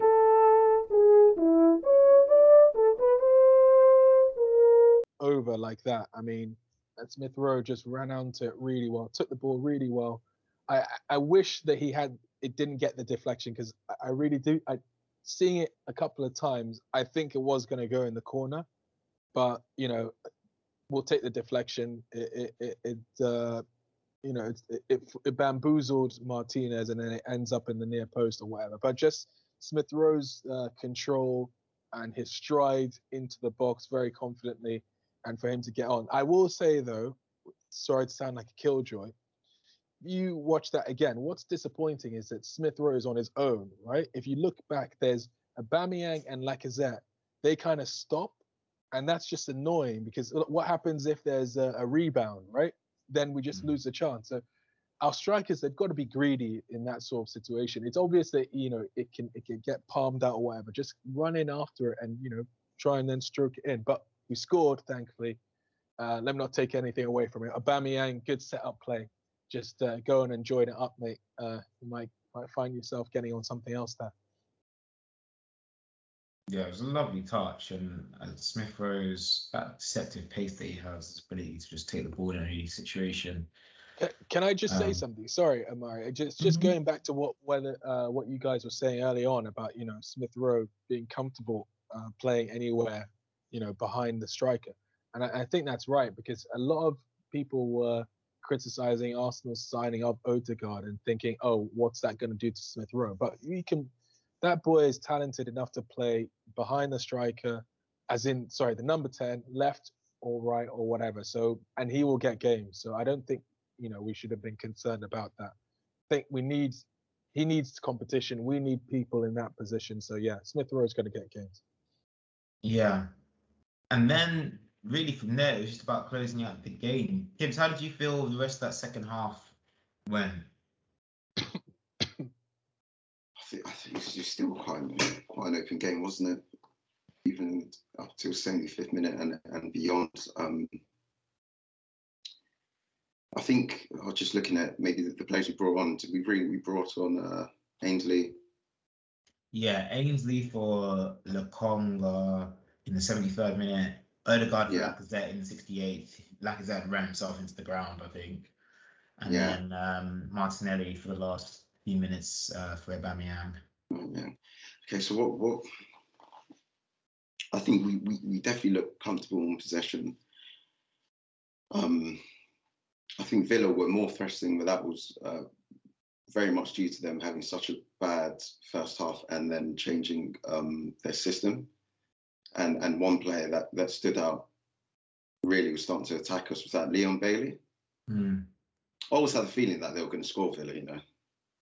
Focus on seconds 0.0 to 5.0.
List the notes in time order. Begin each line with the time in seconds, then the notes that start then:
0.00 A4
0.90 G#4
1.36 E4
1.83 C#5
2.27 D5
2.74 A4
2.98 B4
3.19 C5
4.36 A#4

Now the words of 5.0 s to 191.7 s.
over like that. I mean, that Smith Rowe just ran onto it really well, took the ball really well. I, I- wish that he had, it didn't get the deflection because I, I really do. I seeing it a couple of times, I think it was going to go in the corner but you know we'll take the deflection. It it, it, it uh you know it, it it bamboozled martinez and then it ends up in the near post or whatever. But just smith rowe's uh, control and his stride into the box very confidently and for him to get on. I will say though sorry to sound like a killjoy you watch that again. What's disappointing is that smith rowe is on his own right? If you look back there's Aubameyang and Lacazette. They kind of stop and that's just annoying because what happens if there's a, a rebound, right? Then we just Mhm. lose the chance. So our strikers, they've got to be greedy in that sort of situation. It's obvious that you know it can it can get palmed out or whatever. Just run in after it and you know try and then stroke it in. But we scored, thankfully. Uh, let me not take anything away from it. Aubameyang, good setup play. Just uh, go and enjoy it up, mate. Uh, you might might find yourself getting on something else there. Yeah, it was a lovely touch, and uh, Smith Rowe's that deceptive pace that he has, his ability to just take the ball in any situation. Ca- Can I just say Um, something? Sorry, Amari. Just just Mhm. going back to what whether uh, what you guys were saying early on about you know Smith Rowe being comfortable uh, playing anywhere, you know, behind the striker, and I, I think that's right because a lot of people were criticizing Arsenal signing up Odegaard and thinking, oh, what's that going to do to Smith Rowe? But you can, that boy is talented enough to play behind the striker, as in sorry, the number ten, left or right or whatever. So and he will get games. So I don't think you know we should have been concerned about that. I think we need he needs competition. We need people in that position. So yeah, Smith Rowe is going to get games. Yeah, and then really from there, it was just about closing out the game. Gibbs, how did you feel the rest of that second half went? I think, I think it was still quite an, quite an open game, wasn't it? Even up till 75th minute and, and beyond. Um, I think I was just looking at maybe the, the players we brought on. Did we really we brought on uh, Ainsley? Yeah, Ainsley for Lokonga in the 73rd minute, Odegaard for Yeah. Lacazette in the 68th. Lacazette ran himself into the ground, I think. And Yeah. then um, Martinelli for the last few minutes uh, for Aubameyang. Oh, yeah. Okay, so what what I think we, we, we definitely look comfortable in possession. Um, I think Villa were more threatening, but that was uh, very much due to them having such a bad first half and then changing um, their system. And and one player that, that stood out really was starting to attack us was that Leon Bailey. Hmm. I always had the feeling that they were going to score Villa, you know.